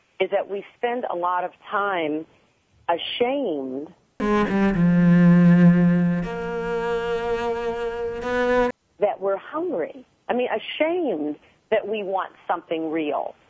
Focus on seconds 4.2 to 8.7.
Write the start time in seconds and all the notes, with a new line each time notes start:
4.20 G#3
4.49 G3
4.75 F3
6.23 A#3
8.22 B3